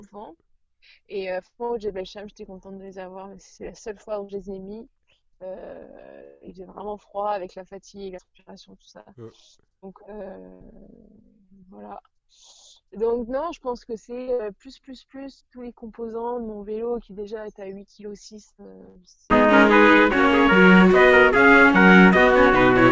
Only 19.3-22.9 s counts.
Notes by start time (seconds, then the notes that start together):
19.30 G#3 B3 D#4 G#4
19.49 C#4 A#4
19.68 D#4 G#4 B4
20.10 A#3 C#4 F#4 C#5
20.32 G#4
20.48 F#3 F#4 A#4
20.91 B3 B4 D#5
21.12 A#4
21.32 C#4 G#4 F5
21.73 F#3 A#4 F#5
22.12 B3 F#4 D#5
22.35 C#4 C#5
22.53 B2 D#4 B4
22.75 E4 C#5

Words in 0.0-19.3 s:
coupe-vent. Et euh, franchement, au Jebel Cham, j'étais contente de les avoir, mais c'est la seule fois où je les ai mis. Euh, il faisait vraiment froid avec la fatigue, la transpiration, tout ça. Donc euh, voilà. Donc non, je pense que c'est euh, plus, plus, plus tous les composants de mon vélo qui déjà est à 8,6 kg